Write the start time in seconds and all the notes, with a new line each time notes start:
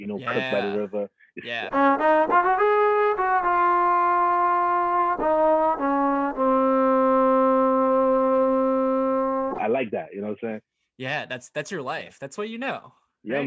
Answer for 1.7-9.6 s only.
1.72 C#4
1.99 D#4
2.30 F4
2.44 F#4
2.58 G#4
3.17 F#4
3.43 F4
5.20 D#4
5.78 C#4
6.35 C4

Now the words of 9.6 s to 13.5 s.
I like that. You know what I'm saying? yeah that's that's your life that's what you know Yeah, Right.